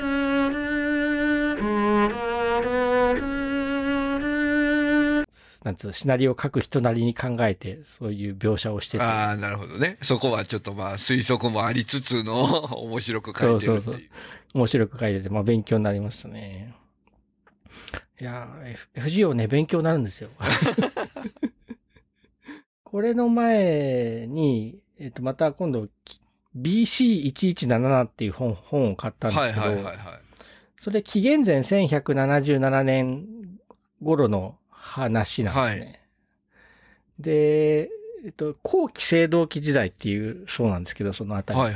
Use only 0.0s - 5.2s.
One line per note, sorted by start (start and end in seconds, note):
0.00 0.52 C#4
0.52 1.57 D4
1.59 2.10 G#3
2.10 2.63 A#3
2.63 3.16 B3
3.19 4.21 C#4
4.21 5.24 D4